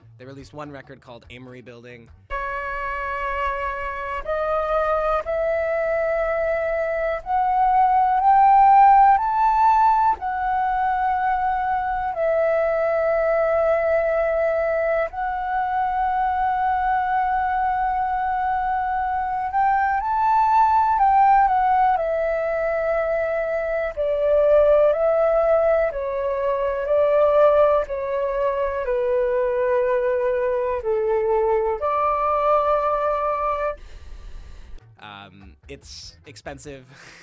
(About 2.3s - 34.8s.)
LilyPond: \new Staff \with { instrumentName = "flute" } { \time 4/4 \tempo 4 = 61 cis''2 dis''4 e''4~ | e''4 fis''4 g''4 a''4 | fis''2 e''2~ | e''4 fis''2.~ |
fis''4. g''8 a''4 g''8 fis''8 | e''2 d''4 e''4 | cis''4 d''4 cis''4 b'4~ | b'4 a'4 d''2 | }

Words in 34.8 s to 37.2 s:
Um, it's expensive,